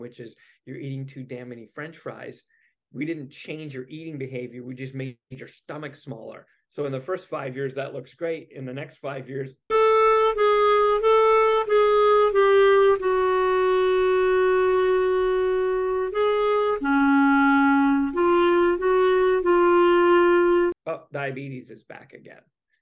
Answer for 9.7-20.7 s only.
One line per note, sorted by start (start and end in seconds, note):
9.70 10.35 A4
10.35 11.00 G#4
11.00 11.66 A4
11.67 12.32 G#4
12.32 12.98 G4
12.99 16.12 F#4
16.12 16.78 G#4
16.81 18.12 C#4
18.13 18.78 F4
18.78 19.42 F#4
19.42 20.72 F4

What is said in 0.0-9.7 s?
which is you're eating too damn many french fries. We didn't change your eating behavior. We just made your stomach smaller. So in the first five years, that looks great. In the next five years,